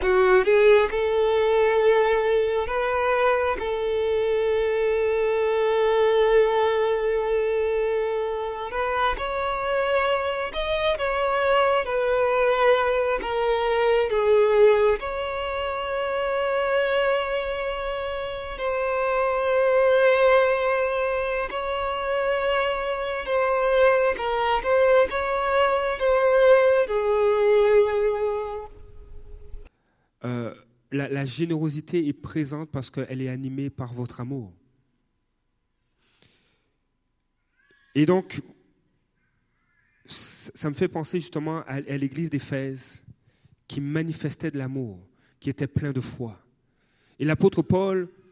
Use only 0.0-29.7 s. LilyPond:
\new Staff \with { instrumentName = "violin" } { \time 4/4 \tempo 4 = 67 fis'8 gis'8 a'2 b'4 | a'1~ | a'4.~ a'16 b'8 cis''4. dis''16~ | dis''16 cis''4 b'4. ais'4 gis'16~ |
gis'8. cis''2.~ cis''16~ | cis''8. c''2.~ c''16 | cis''2 c''4 ais'8 c''8 | cis''4 c''4 gis'2 | }